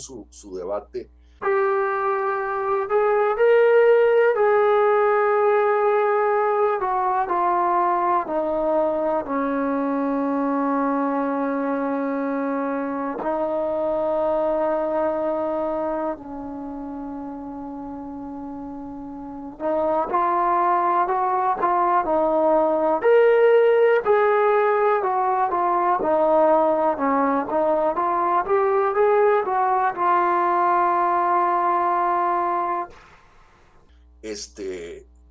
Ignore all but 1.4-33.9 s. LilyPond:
\new Staff \with { instrumentName = "trombone" } { \time 4/4 \tempo 4 = 61 g'4. gis'8 ais'4 gis'4~ | gis'4. fis'8 f'4 dis'4 | cis'1 | dis'2. cis'4~ |
cis'2~ cis'8 dis'8 f'4 | fis'8 f'8 dis'4 ais'4 gis'4 | fis'8 f'8 dis'4 cis'8 dis'8 f'8 g'8 | gis'8 fis'8 f'2. | }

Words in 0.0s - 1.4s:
su, su debate,